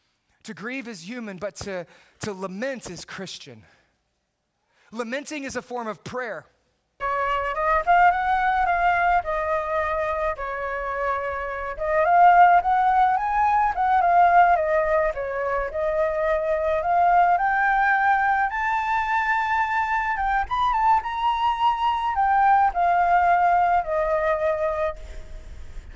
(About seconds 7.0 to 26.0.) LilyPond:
\new Staff \with { instrumentName = "flute" } { \time 4/4 \tempo 4 = 107 cis''4 dis''8 f''8 fis''4 f''4 | dis''2 cis''2~ | cis''8 dis''8 f''4 fis''4 gis''4 | fis''8 f''4 dis''4 cis''4 dis''8~ |
dis''4. f''4 g''4.~ | g''8 a''2. g''8 | b''8 a''8 ais''2 g''4 | f''2 dis''2 | }